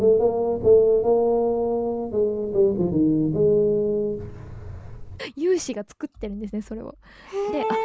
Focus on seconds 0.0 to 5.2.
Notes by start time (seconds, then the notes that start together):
0.00 A3
0.19 A#3
0.63 A3
1.03 A#3
2.12 G#3
2.53 G3
2.78 F3
2.91 D#3
3.33 G#3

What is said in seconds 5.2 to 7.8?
有志が作ってるんですね、それを。で、あ、